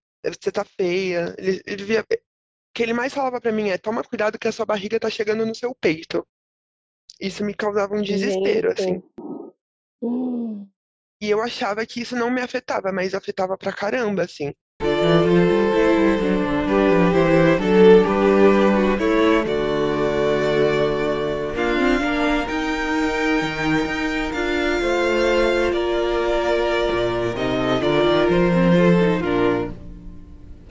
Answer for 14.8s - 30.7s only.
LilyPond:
<<
  \new Staff \with { instrumentName = "violin" } { \time 4/4 \tempo 4 = 129 d''4 c''2. | b'4 c''4 a'4 b'4~ | b'4 cis''4 d''2~ | d''2~ d''8 f''4.~ |
f''8 g''2.~ g''8~ | g''8 f''2. d''8~ | d''2. dis''4 | d''4 c''2 ais'4 | }
  \new Staff \with { instrumentName = "violin" } { \time 4/4 a'1 | g'2 a'4 g'4~ | g'8 fis'8 e'4 fis'2~ | fis'2~ fis'8 f'4 ais'8~ |
ais'1~ | ais'4. c''2 ais'8~ | ais'2.~ ais'8 a'8 | ais'2 a'4 f'4 | }
  \new Staff \with { instrumentName = "viola" } { \time 4/4 f'2 e'4 d'4~ | d'4 e'4 d'2~ | d'4 a2.~ | a2~ a8 ais8 c'8 d'8~ |
d'8 dis'2.~ dis'8~ | dis'8 f'2.~ f'8~ | f'2. dis'4 | f'4. c'8 f'8 dis'8 d'4 | }
  \new Staff \with { instrumentName = "cello" } { \time 4/4 d8 e8 f8 g8 a8 g8 fis8 d8 | g8 f8 e4 fis4 g4~ | g4 a4 d2~ | d2~ d8 d'4 ais8~ |
ais8 dis'2 dis4 dis'8~ | dis'8 d'4 a2 ais8~ | ais2 ais,4 c4 | d8 dis8 f2 ais,4 | }
>>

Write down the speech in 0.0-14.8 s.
você tá feia. Ele, ele via... O que ele mais falava para mim é: toma cuidado que a sua barriga tá chegando no seu peito. Isso me causava um desespero, Gente. assim. Hum. E eu achava que isso não me afetava, mas afetava pra caramba, assim.